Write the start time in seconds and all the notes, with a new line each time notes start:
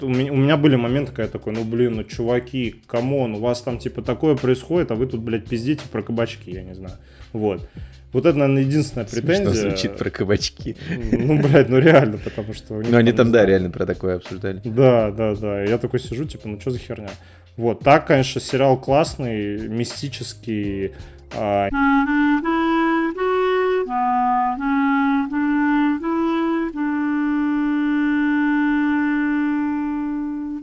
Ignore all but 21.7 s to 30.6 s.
21.71 C#4
22.05 D4
22.41 E4
23.14 F#4
23.85 B3
24.56 C#4
25.28 D4
25.99 E4
26.73 D4